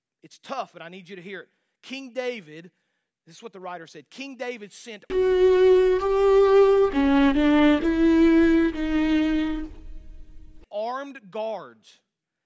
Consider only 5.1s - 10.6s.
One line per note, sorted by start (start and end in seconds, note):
5.10 5.99 F#4
5.99 6.90 G4
6.93 7.34 C#4
7.34 7.79 D4
7.82 8.73 E4
8.73 9.64 D#4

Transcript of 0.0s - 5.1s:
it's tough, but I need you to hear it. King David, this is what the writer said King David sent